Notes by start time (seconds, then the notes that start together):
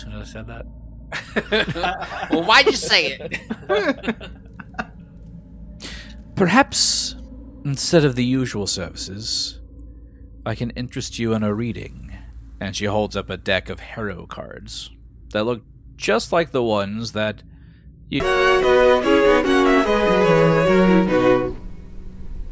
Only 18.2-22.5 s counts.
18.20 A#3 F#4 C#5 F#5
18.61 B3 B4 D#5
19.03 C#4 E4 G#4 C#5
19.24 B3 D#4
19.43 A#3 C#4 F#4 F#5
19.65 E5
19.84 G#3 G#4 B4 D#5
20.08 F#3
20.23 E3 C#5
20.65 F#3 F#4 A#4
20.88 E4
21.06 B2 D#4 F#4 B4